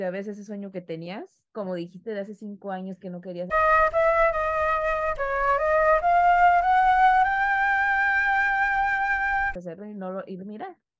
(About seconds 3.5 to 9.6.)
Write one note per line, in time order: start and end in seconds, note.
3.50 3.91 D#5
3.92 4.32 E5
4.32 5.15 D#5
5.17 5.58 C#5
5.58 6.00 D#5
6.01 6.61 F5
6.61 7.24 F#5
7.24 9.53 G5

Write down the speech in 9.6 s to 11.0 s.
hacerlo y no lo, y mira,